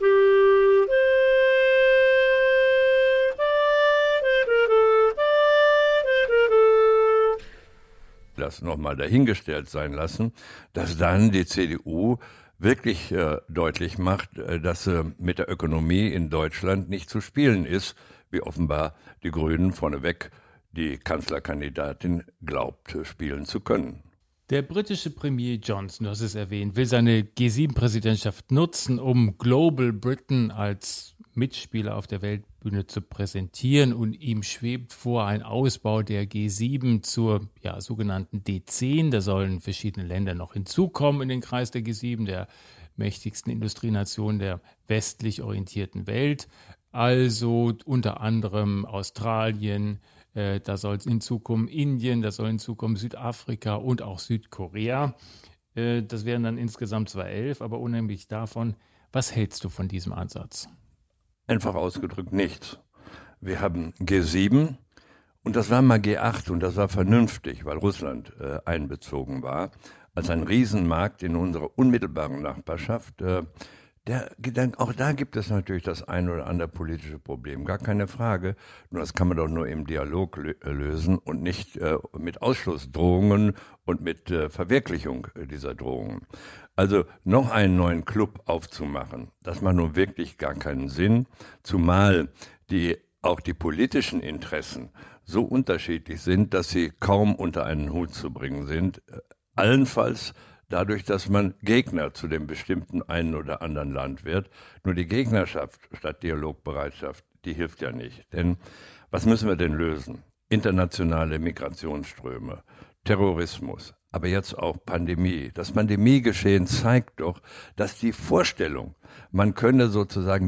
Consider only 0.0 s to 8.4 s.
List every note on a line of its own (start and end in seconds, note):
0.00 0.87 G4
0.87 3.33 C5
3.38 4.22 D5
4.22 4.44 C5
4.46 4.67 A#4
4.67 5.12 A4
5.16 6.04 D5
6.04 6.26 C5
6.28 6.48 A#4
6.48 7.38 A4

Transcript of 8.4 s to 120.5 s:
das nochmal dahingestellt sein lassen, dass dann die CDU wirklich äh, deutlich macht, äh, dass äh, mit der Ökonomie in Deutschland nicht zu spielen ist, wie offenbar die Grünen vorneweg die Kanzlerkandidatin glaubt, spielen zu können. Der britische Premier Johnson, du hast es erwähnt, will seine G7-Präsidentschaft nutzen, um Global Britain als Mitspieler auf der Weltbühne zu präsentieren und ihm schwebt vor ein Ausbau der G7 zur ja, sogenannten D10. Da sollen verschiedene Länder noch hinzukommen in den Kreis der G7, der mächtigsten Industrienation der westlich orientierten Welt. Also unter anderem Australien, äh, da soll hinzukommen Indien, da soll hinzukommen Südafrika und auch Südkorea. Äh, das wären dann insgesamt zwar elf, aber unheimlich davon. Was hältst du von diesem Ansatz? Einfach ausgedrückt nichts. Wir haben G7 und das war mal G8 und das war vernünftig, weil Russland äh, einbezogen war, als ein Riesenmarkt in unserer unmittelbaren Nachbarschaft. Äh, der, auch da gibt es natürlich das ein oder andere politische Problem, gar keine Frage. Nur das kann man doch nur im Dialog lösen und nicht äh, mit Ausschlussdrohungen und mit äh, Verwirklichung dieser Drohungen. Also noch einen neuen Club aufzumachen, das macht nun wirklich gar keinen Sinn, zumal die auch die politischen Interessen so unterschiedlich sind, dass sie kaum unter einen Hut zu bringen sind. Allenfalls dadurch, dass man Gegner zu dem bestimmten einen oder anderen Land wird. Nur die Gegnerschaft statt Dialogbereitschaft, die hilft ja nicht. Denn was müssen wir denn lösen? Internationale Migrationsströme, Terrorismus, aber jetzt auch Pandemie. Das Pandemiegeschehen zeigt doch, dass die Vorstellung, man könne sozusagen